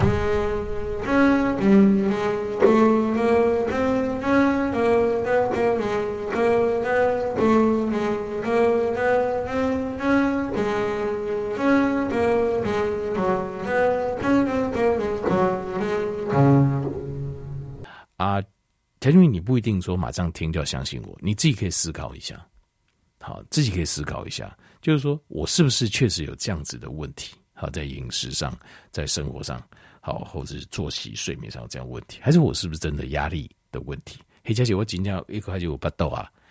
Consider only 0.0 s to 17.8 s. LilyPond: \new Staff \with { instrumentName = "double bass" } { \time 4/4 \tempo 4 = 114 gis2 cis'4 g4 | gis4 a4 ais4 c'4 | cis'4 ais4 b8 ais8 gis4 | ais4 b4 a4 gis4 |
ais4 b4 c'4 cis'4 | gis2 cis'4 ais4 | gis4 fis4 b4 cis'8 c'8 | ais8 gis8 fis4 gis4 cis4 | }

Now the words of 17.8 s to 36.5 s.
啊。田瑞，你不一定说马上听就要相信我，你自己可以思考一下，好，自己可以思考一下，就是说我是不是确实有这样子的问题？好，在饮食上，在生活上，好，或者是作息、睡眠上这样问题，还是我是不是真的压力的问题？黑，佳姐，我今天一开始我不抖啊，